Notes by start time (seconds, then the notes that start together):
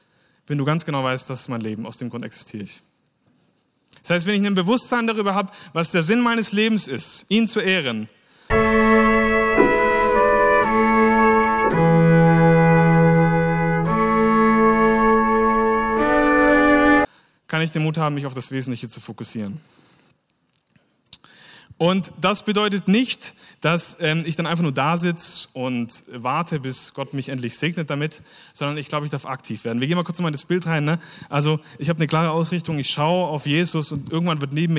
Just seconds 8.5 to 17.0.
8.50 A3 A4 C#5 E5
9.56 G#3 E4 B4
10.14 D5
10.63 A3 A4 C#5
11.71 E3 G#4 B4
13.84 A3 A4 C#5
15.98 B3 D4 D5
16.53 G#4